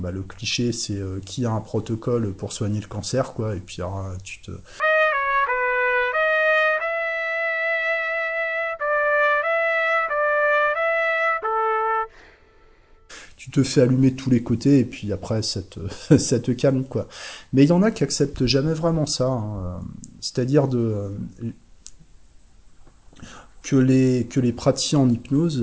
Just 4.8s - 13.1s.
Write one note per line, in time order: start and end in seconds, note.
4.80 5.12 D#5
5.12 5.45 C#5
5.47 6.12 B4
6.12 6.78 D#5
6.80 8.78 E5
8.79 9.43 D5
9.43 10.09 E5
10.09 10.74 D5
10.74 11.40 E5
11.42 12.08 A4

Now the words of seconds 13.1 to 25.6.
te, fais allumer de tous les côtés, et puis après, ça te, ça te calme, quoi. Mais il y en a qui acceptent jamais vraiment ça. Hein. C'est-à-dire de que les, que les praticiens en hypnose